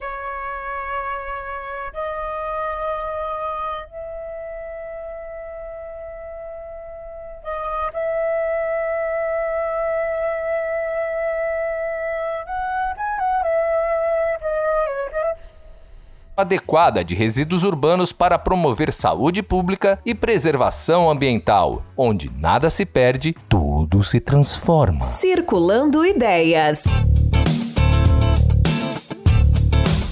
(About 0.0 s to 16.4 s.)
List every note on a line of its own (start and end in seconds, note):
0.00 1.92 C#5
1.93 3.85 D#5
3.85 7.43 E5
7.43 7.91 D#5
7.93 12.46 E5
12.46 12.94 F#5
12.97 13.19 G#5
13.19 13.42 F#5
13.42 14.38 E5
14.40 14.86 D#5
14.86 15.10 C#5
15.11 15.22 D#5
15.22 15.34 E5